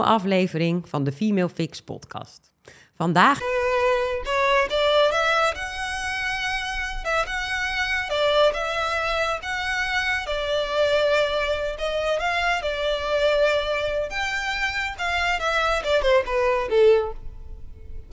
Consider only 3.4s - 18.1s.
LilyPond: \new Staff \with { instrumentName = "violin" } { \time 4/4 \tempo 4 = 140 b'2 cis''4 d''4 | e''4 fis''2.~ | fis''8 e''8 fis''2 d''4 | e''2 fis''2 |
d''2.~ d''8 dis''8~ | dis''8 f''4 d''2~ d''8~ | d''4 g''2 f''4 | e''4 d''8 c''8 b'4 a'4 | }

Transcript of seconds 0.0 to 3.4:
aflevering van de Female Fix podcast. Vandaag